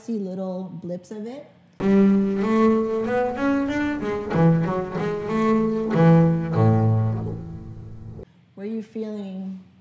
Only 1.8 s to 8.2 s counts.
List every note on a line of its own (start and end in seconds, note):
1.80 2.42 G3
2.42 3.06 A3
3.06 3.36 B3
3.36 3.68 C#4
3.68 4.00 D4
4.00 4.32 G#3
4.34 4.64 E3
4.64 4.96 F#3
4.98 5.28 G#3
5.28 5.92 A3
5.93 6.54 E3
6.54 7.18 A2